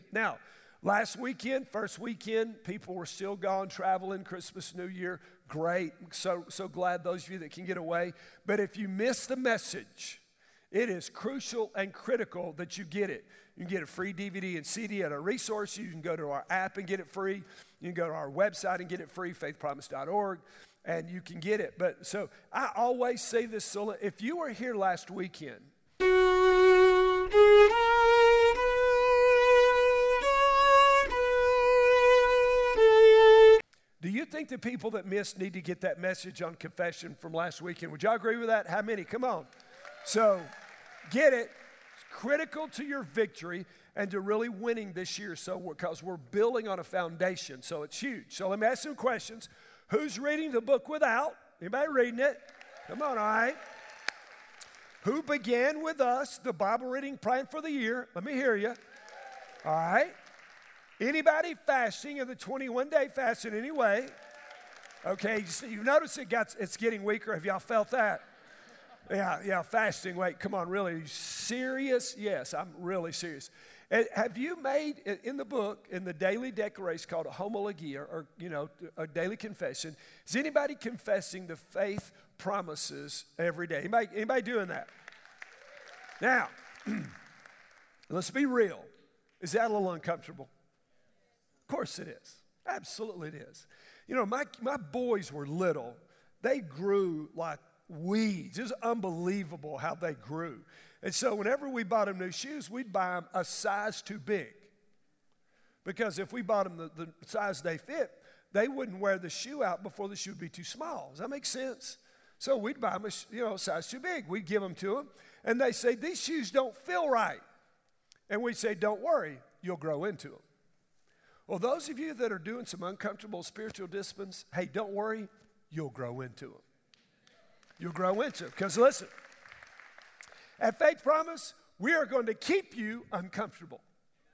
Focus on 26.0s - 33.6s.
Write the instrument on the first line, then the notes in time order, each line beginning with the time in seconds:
violin
26.00 F#4
27.32 G#4
27.70 A#4
28.55 B4
30.21 C#5
31.10 B4
32.76 A4